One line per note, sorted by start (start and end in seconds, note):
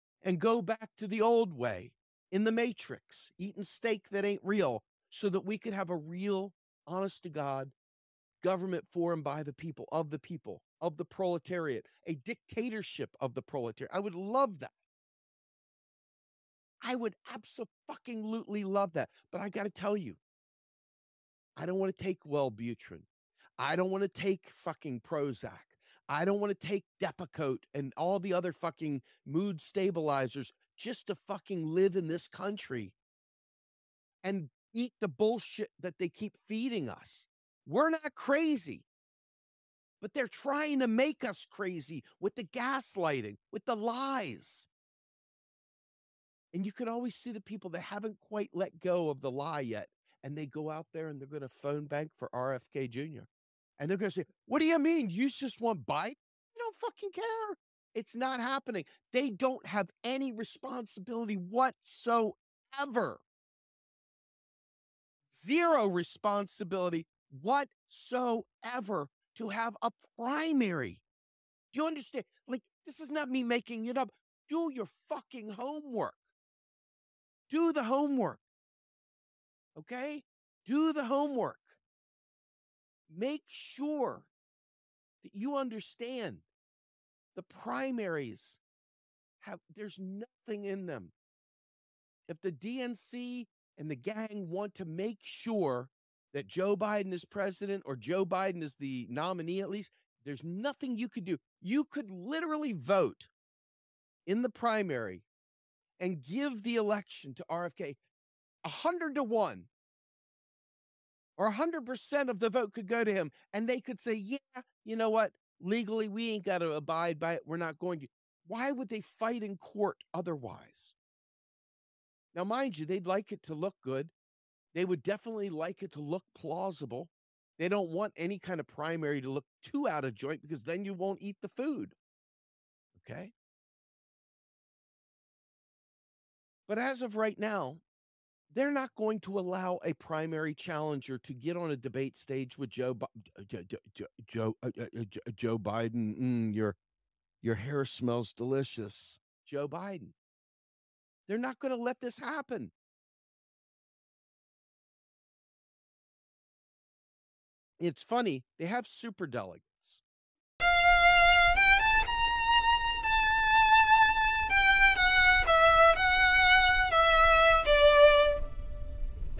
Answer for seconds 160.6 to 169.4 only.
160.60 161.55 F5
161.55 161.79 G5
161.79 162.03 A5
162.06 163.03 A#5
163.03 164.49 A5
164.49 164.95 G5
164.95 165.44 F#5
165.47 165.95 E5
165.95 166.91 F#5
166.91 167.64 E5
167.66 168.39 D5